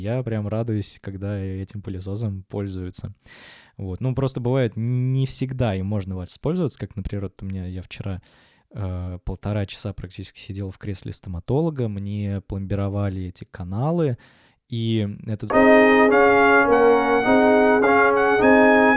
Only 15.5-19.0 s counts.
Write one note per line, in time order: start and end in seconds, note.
15.50 16.09 C4
15.50 16.08 D#4
15.50 16.64 G#4
15.50 16.10 D#5
16.08 17.23 C#4
16.08 16.67 C#4
16.08 16.68 F5
16.64 17.25 A#3
16.64 17.22 A#4
16.71 17.82 F#5
17.23 17.80 C4
17.23 17.81 D#4
17.23 18.96 G#4
17.80 18.38 C#4
17.80 18.11 F5
18.15 18.42 F#5
18.38 18.96 C4
18.38 18.95 D#4
18.38 18.96 G#5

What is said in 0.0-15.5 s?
я прям радуюсь, когда этим пылесосом пользуются. Вот. Ну, просто бывает, не всегда им можно воспользоваться, как, например, вот у меня, я вчера э, полтора часа практически сидел в кресле стоматолога, мне пломбировали эти каналы, и этот